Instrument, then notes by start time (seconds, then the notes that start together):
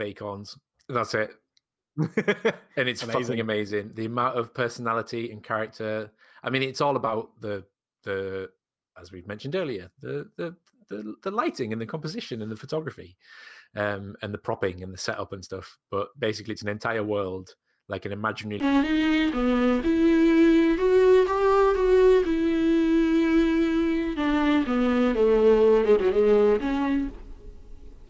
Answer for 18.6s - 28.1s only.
viola
18.60 C#4
18.83 D#4
19.33 B3
19.83 E4
20.78 F#4
21.27 G4
21.75 F#4
22.24 E4
24.16 D4
24.66 B3
25.15 A3
25.85 G#3
26.00 F#3
26.11 G#3
26.60 C#4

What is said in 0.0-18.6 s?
acorns. That's it. and it's fucking Amazing. amazing. The amount of personality and character. I mean, it's all about the the as we've mentioned earlier, the the the, the lighting and the composition and the photography, um, and the propping and the setup and stuff. But basically, it's an entire world, like an imaginary